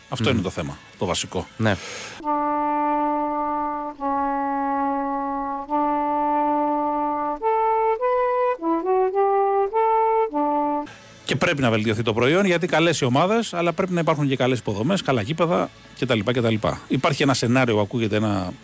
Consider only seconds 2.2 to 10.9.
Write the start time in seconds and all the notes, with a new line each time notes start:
2.20 D4
3.95 C#4
5.66 D4
7.40 A4
7.98 B4
8.58 E4
8.82 F#4
9.10 G4
9.71 A4
10.28 D4